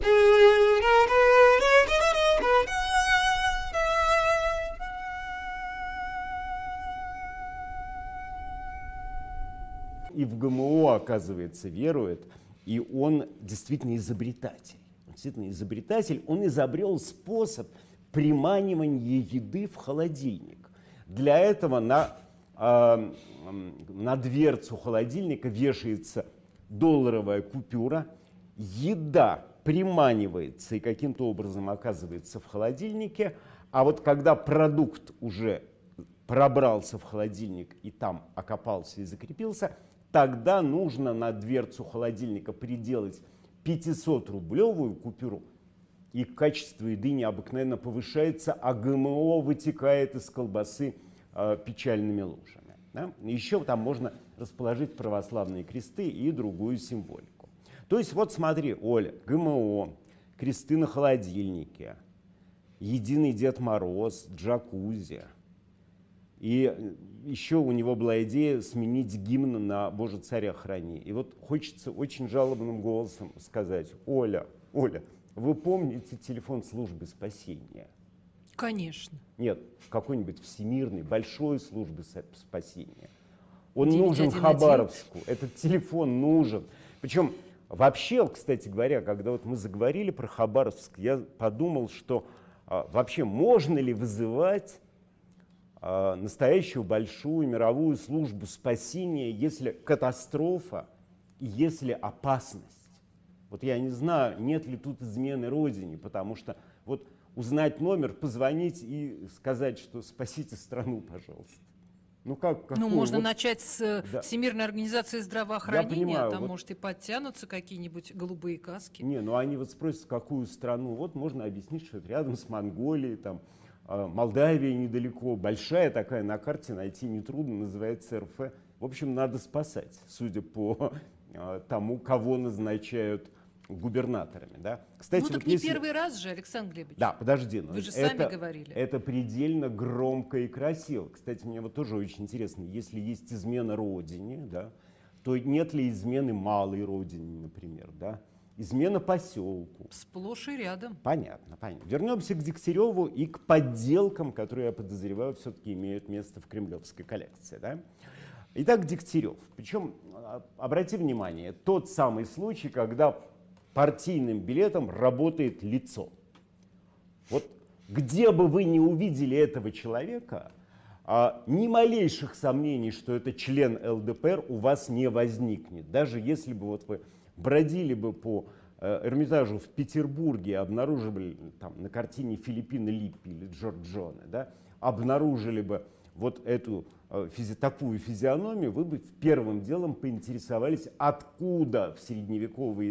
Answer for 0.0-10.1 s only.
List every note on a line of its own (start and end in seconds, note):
0.03 0.80 G#4
0.80 1.07 A#4
1.08 1.60 B4
1.60 1.86 C#5
1.88 2.00 D#5
2.00 2.13 E5
2.13 2.39 D#5
2.41 2.66 B4
2.66 3.72 F#5
3.72 4.78 E5
4.78 10.09 F#5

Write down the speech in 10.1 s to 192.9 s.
и в ГМО, оказывается, верует, и он действительно изобретатель. Он действительно изобретатель, он изобрел способ приманивания еды в холодильник. Для этого на, э, на дверцу холодильника вешается долларовая купюра, еда приманивается и каким-то образом оказывается в холодильнике, а вот когда продукт уже пробрался в холодильник и там окопался и закрепился, тогда нужно на дверцу холодильника приделать 500-рублевую купюру, и качество еды необыкновенно повышается, а ГМО вытекает из колбасы э, печальными лужами. да. Еще там можно расположить православные кресты и другую символику. То есть вот смотри, Оля, ГМО, кресты на холодильнике, единый Дед Мороз, джакузи. И еще у него была идея сменить гимн на «Боже, царя храни». И вот хочется очень жалобным голосом сказать, Оля, Оля, вы помните телефон службы спасения? Конечно. Нет, какой-нибудь всемирной, большой службы спасения. Он 911. нужен Хабаровску, этот телефон нужен. Причем вообще, кстати говоря, когда вот мы заговорили про Хабаровск, я подумал, что а, вообще можно ли вызывать а, настоящую большую мировую службу спасения, если катастрофа и если опасность. Вот я не знаю, нет ли тут измены Родине, потому что вот узнать номер, позвонить и сказать, что спасите страну, пожалуйста. Ну как? Ну, какую? можно Вот начать с э, Да. Всемирной организации здравоохранения, понимаю, там, вот- может, и подтянутся какие-нибудь голубые каски. Не, ну они вот спросят, какую страну. Вот можно объяснить, что это рядом с Монголией, там, а, Молдавия недалеко, большая такая на карте, найти нетрудно, называется РФ. В общем, надо спасать, судя по а, тому, кого назначают губернаторами. Да? Кстати, ну, так вот не если- первый раз же, Александр Глебович. Да, подожди. но Вы же это- сами говорили. Это предельно громко и красиво. Кстати, мне вот тоже очень интересно, если есть измена родине, да, то нет ли измены малой родине, например, да? Измена поселку. Сплошь и рядом. Понятно, понятно. Вернемся к Дегтяреву и к подделкам, которые, я подозреваю, все-таки имеют место в кремлевской коллекции. Да? Итак, Дегтярев. Причем, а, обрати внимание, тот самый случай, когда партийным билетом работает лицо. Вот где бы вы не увидели этого человека, а, ни малейших сомнений, что это член ЛДПР, у вас не возникнет. Даже если бы вот вы бродили бы по э, Эрмитажу в Петербурге обнаружили там на картине Филиппины Липпи или Джорджоне, да, обнаружили бы вот эту физи- такую физиономию, вы бы первым делом поинтересовались, откуда в средневековой